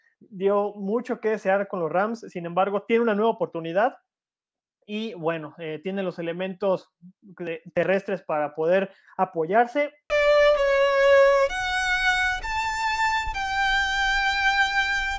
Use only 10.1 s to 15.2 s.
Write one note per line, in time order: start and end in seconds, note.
10.10 10.56 D5
10.56 11.48 C#5
11.48 12.41 F#5
12.42 13.33 A5
13.33 15.18 G5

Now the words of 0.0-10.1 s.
dio mucho que desear con los Rams. Sin embargo, tiene una nueva oportunidad. Y bueno, eh, tiene los elementos terrestres para poder apoyarse.